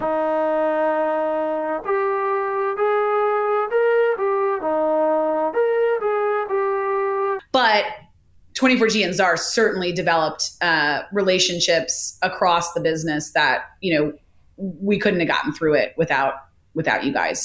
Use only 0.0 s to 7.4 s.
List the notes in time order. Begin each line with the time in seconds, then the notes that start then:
0.00 D#4
1.85 G4
2.77 G#4
3.70 A#4
4.17 G4
4.61 D#4
5.53 A#4
6.00 G#4
6.48 G4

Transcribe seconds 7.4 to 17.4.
But 24G and Czar certainly developed uh, relationships across the business that you know we couldn't have gotten through it without without you guys.